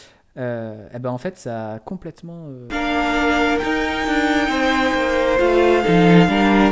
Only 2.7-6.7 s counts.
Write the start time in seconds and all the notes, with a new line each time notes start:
2.70 A#3 D4 A#4 F5
3.58 D#4 G5
4.07 D4
4.48 C4 C5
4.94 A#3
5.37 A3 F4 F5
5.83 F3 D#4 A4
6.28 G3 D4 A#4